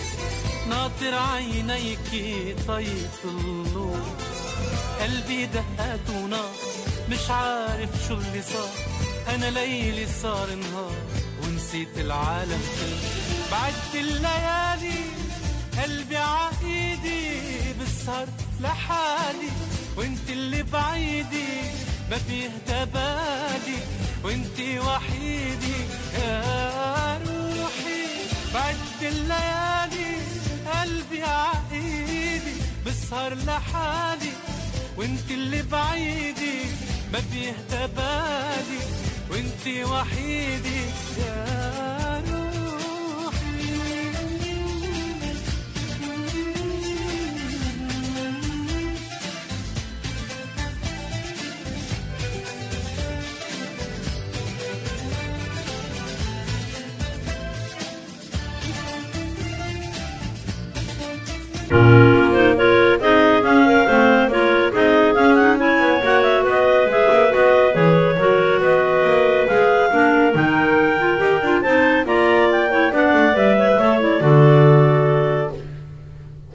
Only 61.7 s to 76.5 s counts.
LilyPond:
<<
  \new Staff \with { instrumentName = "clarinet" } { \time 4/4 \tempo 4 = 139 ais'4. c''8 cis''4 dis''4 | f''2 cis''4 dis''4 | f''8 fis''8 gis''4 fis''8 e''8 dis''4 | e''4 dis''4 cis''2 |
dis''2 f''2 | g''2. a''4 | ais''4 g''4 fis''4 e''4~ | e''8 d''2.~ d''8 | }
  \new Staff \with { instrumentName = "clarinet" } { \time 4/4 f'2 ais'4 gis'4~ | gis'8 ais'8 c''4 ais'4 gis'4~ | gis'4 cis''2 b'4~ | b'2. ais'4 |
b'2. ais'4~ | ais'2. c''4 | d''4. cis''8 d''4. cis''16 b'16 | cis''4 a'2. | }
  \new Staff \with { instrumentName = "clarinet" } { \time 4/4 cis'4. dis'8 f'4 dis'4 | cis'4 c'4 f'4 dis'4 | cis'8 dis'8 e'4 fis'2 | gis'4 fis'4 gis'4 fis'4~ |
fis'2 gis'4 d'4 | dis'4. f'8 g'8 f'8 dis'4 | f'4. e'8 d'4 b'4 | a'8 e'8 fis'2. | }
  \new Staff \with { instrumentName = "double bass" } { \time 4/4 ais,4 ais2 c'4 | cis'4 a4 ais4 c'4 | cis'4. b8 ais4 b4 | gis8 ais8 b4 e4 fis4 |
b4 ais4 gis4 ais4 | dis2 dis'8 d'8 c'4 | ais2 b8 a8 g4 | a4 d2. | }
>>